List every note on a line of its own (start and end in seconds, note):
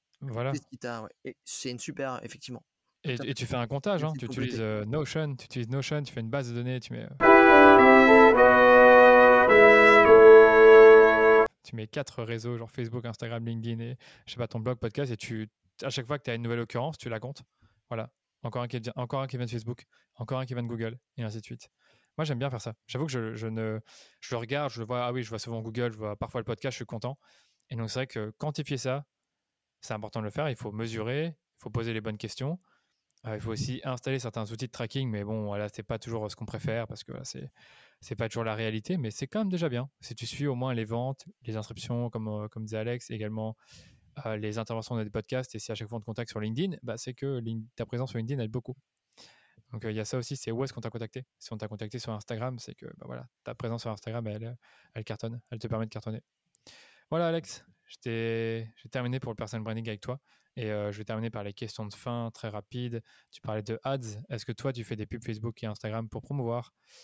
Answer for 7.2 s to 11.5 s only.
7.20 8.34 E4
7.20 7.50 E4
7.20 8.07 G4
7.20 7.77 B4
7.50 7.78 D4
7.77 8.32 C4
7.77 8.35 E5
8.07 8.31 A4
8.31 9.46 B3
8.31 9.48 F#4
8.31 10.02 B4
8.31 9.48 D#5
9.48 10.05 G#3
9.48 11.46 E4
9.48 10.04 E5
10.04 11.46 A3
10.04 11.46 A4
10.04 11.46 C#5